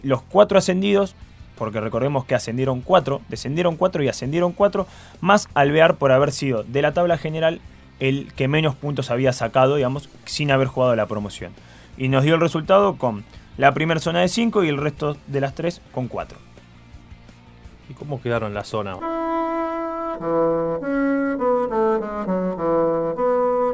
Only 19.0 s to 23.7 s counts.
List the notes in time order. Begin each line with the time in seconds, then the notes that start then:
19.00 E4
20.19 E3
20.80 C#4
21.37 B3
21.69 A3
21.99 G#3
22.26 F#3
22.56 E3
23.15 B3